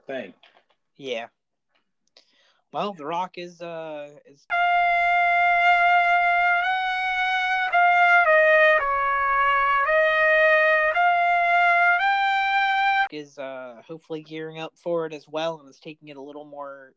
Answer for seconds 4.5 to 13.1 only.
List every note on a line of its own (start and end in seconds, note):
4.50 6.62 F5
6.62 7.69 F#5
7.71 8.25 F5
8.25 8.79 D#5
8.79 9.85 C#5
9.85 10.92 D#5
10.94 11.99 F5
11.99 13.06 G5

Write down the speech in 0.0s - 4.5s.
thing. Yeah. Well, The Rock is uh is